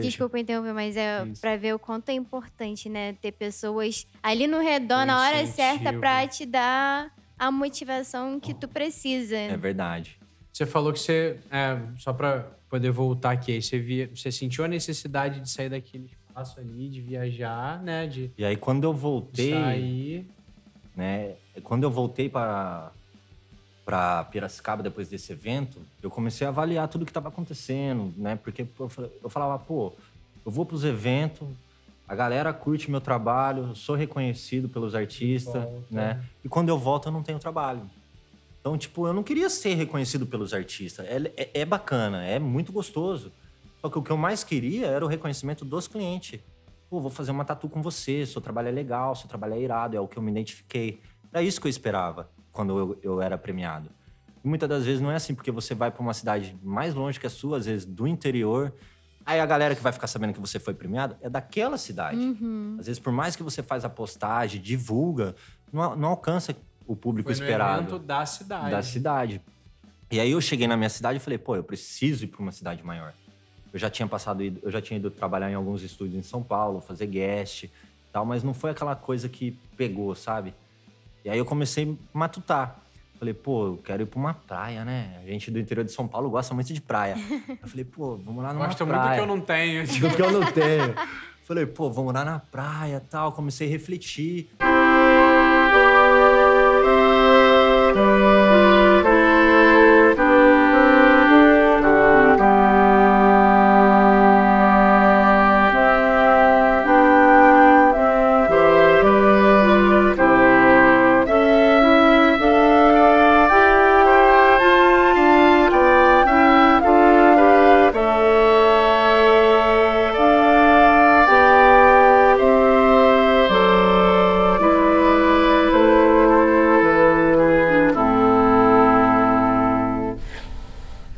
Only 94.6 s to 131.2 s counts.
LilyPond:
<<
  \new Staff \with { instrumentName = "flute" } { \time 4/4 \tempo 4 = 54 c''4 d''4 e''4 d''4 | c''4 b'4 a'8 g'4.~ | g'4 d''4 e''4 g''4 | e''4 d''4 c''4 e''4 |
f''4 g''4 a''4 g''4 | f''4 e''2 f''4 | g''4 e''4 d''2 | c''4 b'4 a'2 | }
  \new Staff \with { instrumentName = "oboe" } { \time 4/4 g'2 c''4 b'4 | a'4 g'4. fis'8 g'4~ | g'1~ | g'8 c''8 b'4 g'4 e''4~ |
e''8 d''4 c''4 f''8 d''8 e''8 | a'8 b'8 cis''2 d''4~ | d''4 c''2 b'4~ | b'8 a'4 gis'8 e'2 | }
  \new Staff \with { instrumentName = "clarinet" } { \time 4/4 e'4 g'2~ g'8 f'8 | e'4 d'4.~ d'16 c'16 b4~ | b2 c'4 d'4 | c'8 g'4 f'8 e'4 a'8 e'8 |
a'4 g'4 f'4. e'8 | f'8 g'8 a'2. | g'2 a'4 e'4~ | e'4.~ e'16 d'16 c'2 | }
  \new Staff \with { instrumentName = "bassoon" } { \time 4/4 c'4 b4 c'4 g4 | a4 b8 c'8 d'8 d8 g4~ | g2 c'4 b4 | c'8 e8 g4 c4 cis'4 |
d'4 e'4 f'8 d'8 b8 cis'8 | d'4 a2 d'4 | b4 c'4 fis4 gis4 | a4 e4 a,2 | }
>>